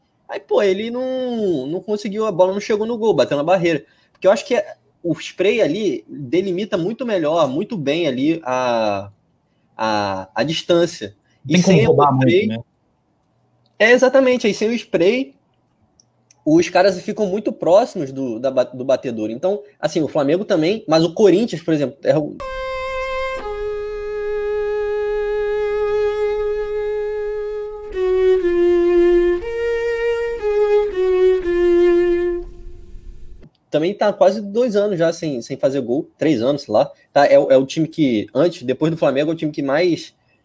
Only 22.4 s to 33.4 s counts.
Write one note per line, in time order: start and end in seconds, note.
22.40 23.40 C5
23.41 27.91 G#4
27.93 28.40 F#4
28.40 29.40 F4
29.41 30.39 A#4
30.39 30.89 G#4
30.91 31.41 F#4
31.43 32.43 F4